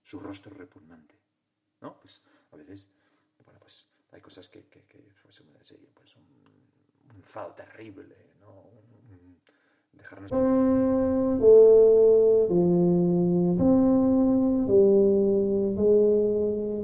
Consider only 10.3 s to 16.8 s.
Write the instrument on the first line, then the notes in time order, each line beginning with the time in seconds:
tuba
10.30 C4
11.40 A3
12.49 F3
13.58 C4
14.67 G3
15.76 G#3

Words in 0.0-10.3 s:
su rostro repugnante. ¿No? Pues a veces, bueno, pues hay cosas que, que, que pues, pues un, un terrible, ¿no? dejarnos